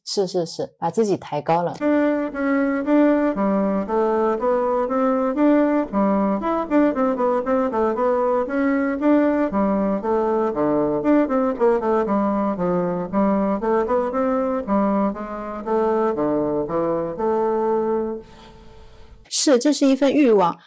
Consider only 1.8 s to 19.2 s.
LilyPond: \new Staff \with { instrumentName = "bassoon" } { \time 4/4 \tempo 4 = 117 d'4 cis'4 d'4 g4 | a4 b4 c'4 d'4 | g4 e'8 d'8 c'8 b8 c'8 a8 | b4 cis'4 d'4 g4 |
a4 d4 d'8 c'8 ais8 a8 | g4 f4 g4 a8 b8 | c'4 g4 gis4 a4 | d4 e4 a2 | }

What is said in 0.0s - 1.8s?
是是是，把自己抬高了。